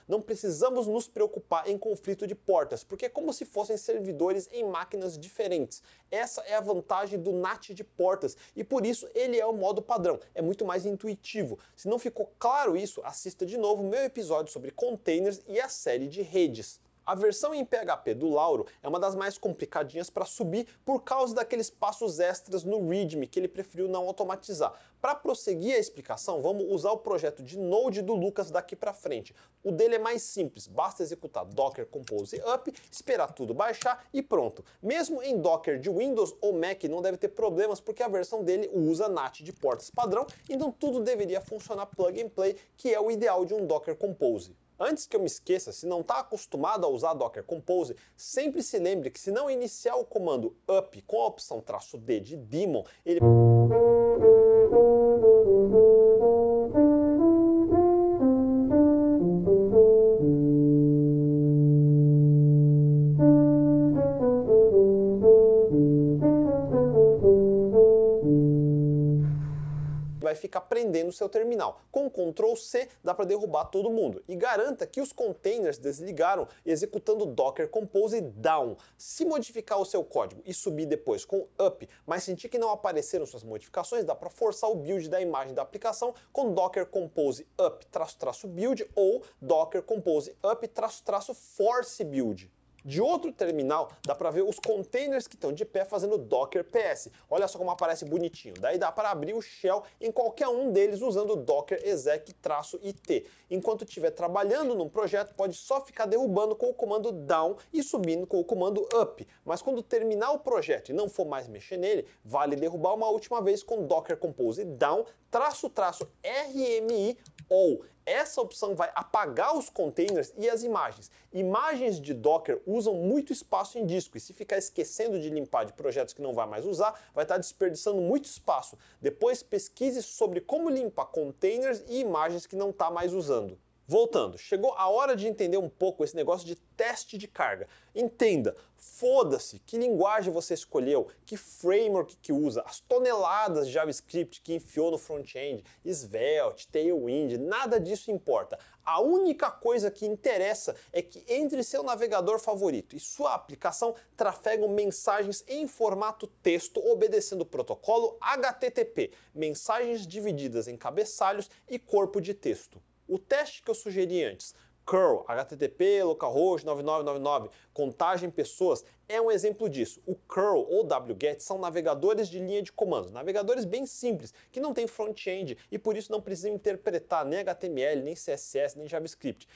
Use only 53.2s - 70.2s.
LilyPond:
\new Staff \with { instrumentName = "tuba" } { \time 4/4 \tempo 4 = 120 ais,4 ais4 a4 ais4 | a8 g8 a4 ais4 d'4 | e'4 f'4 c'4 d'4 | f8 g8 a4 d2~ |
d1 | d'4. cis'8 b8 a8 g4 | a4 d4 d'8 cis'8 b8 a8 | g4 a4 d2 | }